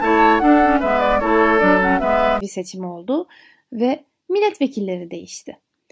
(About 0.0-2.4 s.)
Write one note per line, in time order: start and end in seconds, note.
0.00 0.41 A3
0.00 0.41 E4
0.00 0.42 C#5
0.00 0.38 A5
0.38 0.81 D4
0.38 0.61 D4
0.38 0.79 A4
0.38 0.78 F#5
0.63 0.82 C#4
0.79 1.22 G#3
0.79 1.21 B3
0.79 1.19 B4
0.79 0.99 E5
0.99 1.19 D5
1.19 1.61 A3
1.19 1.58 E4
1.19 2.00 A4
1.19 1.59 C#5
1.58 2.01 F#3
1.58 1.78 D4
1.58 1.79 D5
1.80 1.99 C#4
1.80 1.99 F#5
1.99 2.41 G#3
1.99 2.39 B3
1.99 2.40 B4
1.99 2.39 E5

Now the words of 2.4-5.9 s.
bir seçim oldu ve milletvekilleri değişti.